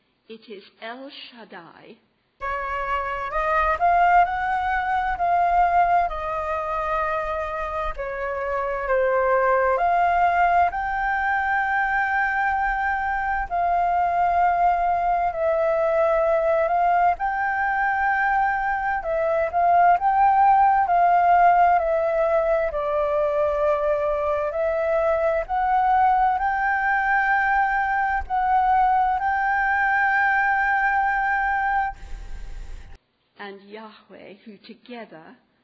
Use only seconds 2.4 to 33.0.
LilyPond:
\new Staff \with { instrumentName = "flute" } { \time 4/4 \tempo 4 = 65 cis''4 dis''8 f''8 fis''4 f''4 | dis''2 cis''4 c''4 | f''4 g''2. | f''2 e''4. f''8 |
g''2 e''8 f''8 g''4 | f''4 e''4 d''2 | e''4 fis''4 g''2 | fis''4 g''2. | }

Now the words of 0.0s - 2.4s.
it is El Shaddai